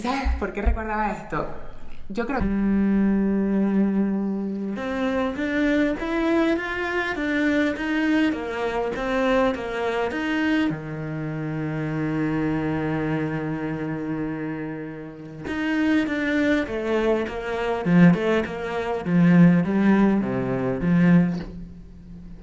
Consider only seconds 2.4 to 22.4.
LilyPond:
\new Staff \with { instrumentName = "cello" } { \time 4/4 \tempo 4 = 101 g1 | c'4 d'4 e'4 f'4 | d'4 dis'4 ais4 c'4 | ais4 dis'4 dis2~ |
dis1~ | dis2 dis'4 d'4 | a4 ais4 f8 a8 ais4 | f4 g4 c4 f4 | }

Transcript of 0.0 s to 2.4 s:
sabes por qué recordaba esto? Yo creo